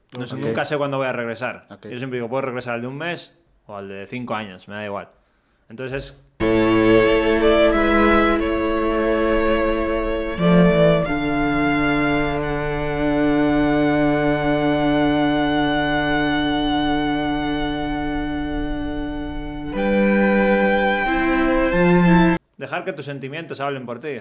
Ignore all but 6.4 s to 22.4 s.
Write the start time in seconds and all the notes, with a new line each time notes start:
6.40 A2 E4 A4 C#5
7.07 A3
7.41 D5
7.72 G#3 B4 E5
8.38 A3 A4 C#5
10.37 F3 A3 D5
10.72 E3
11.05 D3 D4 F5
12.42 F#5
19.72 G3 B4 G5
21.05 C4 E4 C5
21.71 F3 F4 A5
22.06 E4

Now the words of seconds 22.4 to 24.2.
dejar que tus sentimientos hablen por ti.